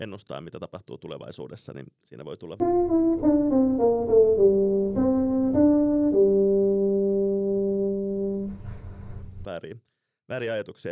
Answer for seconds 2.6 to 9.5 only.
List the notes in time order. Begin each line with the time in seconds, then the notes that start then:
2.60 F4
2.88 E4
3.22 D4
3.50 C4
3.78 A#3
4.08 A3
4.37 G3
4.95 C4
5.53 D4
6.12 G3